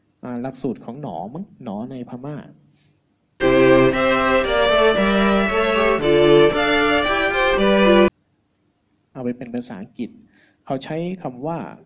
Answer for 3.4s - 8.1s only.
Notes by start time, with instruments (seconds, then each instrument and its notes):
3.40 cello C3, viola E4, violin G4 C5
3.92 cello C4, viola G4, violin C5 E5
4.43 cello A#3, violin D5
4.69 cello A3, viola A4
4.95 cello G3, viola A#4, violin E5
5.47 cello A3, viola A4, violin C#5
5.74 viola G4
5.98 cello D3, viola F4, violin A4 D5
6.51 cello D4, viola A4, violin D5 F5
7.03 cello E4, viola G4, violin G5
7.30 cello F4, violin C5
7.57 cello G3, violin B4 D5
7.84 viola F4